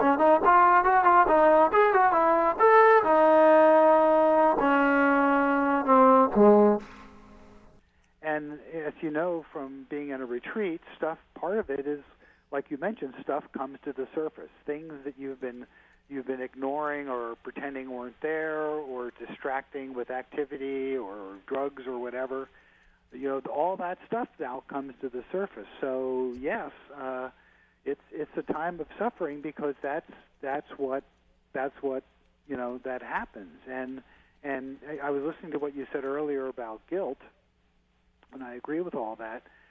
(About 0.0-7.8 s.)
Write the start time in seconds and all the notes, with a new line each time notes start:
0.00 C#4
0.18 D#4
0.44 F4
0.84 F#4
1.04 F4
1.27 D#4
1.72 G#4
1.93 F#4
2.12 E4
2.59 A4
3.03 D#4
4.59 C#4
5.85 C4
6.35 G#3